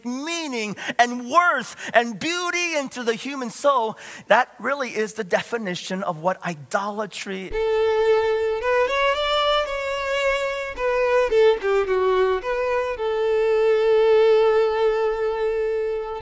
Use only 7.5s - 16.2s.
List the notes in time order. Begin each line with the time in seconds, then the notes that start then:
7.52 A4
8.61 B4
8.87 C#5
9.14 D5
9.65 C#5
10.76 B4
11.30 A4
11.61 G4
11.87 F#4
12.42 B4
12.97 A4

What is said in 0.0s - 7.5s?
meaning and worth and beauty into the human soul, that really is the definition of what idolatry